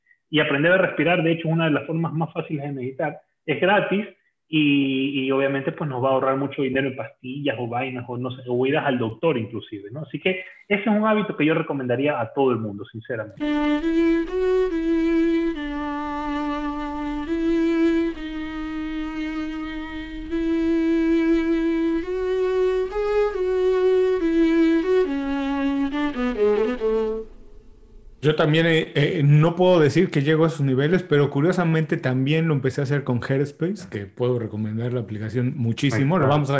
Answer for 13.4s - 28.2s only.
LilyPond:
\new Staff \with { instrumentName = "viola" } { \time 4/4 \tempo 4 = 139 d'4 e'4 fis'4 e'4~ | e'4 d'2.~ | d'4 e'2 dis'4~ | dis'1 |
e'1 | fis'2 gis'4 fis'4~ | fis'4 e'4. fis'8 cis'4~ | cis'4 d'8 b8 gis8 a16 b16 a4 | }